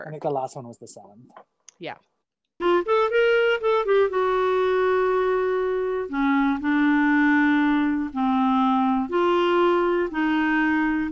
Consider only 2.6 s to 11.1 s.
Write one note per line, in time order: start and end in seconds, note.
2.60 2.83 F4
2.85 3.10 A4
3.10 3.60 A#4
3.60 3.85 A4
3.85 4.09 G4
4.09 6.09 F#4
6.09 6.59 C#4
6.60 8.10 D4
8.13 9.09 C4
9.09 10.09 F4
10.10 11.10 D#4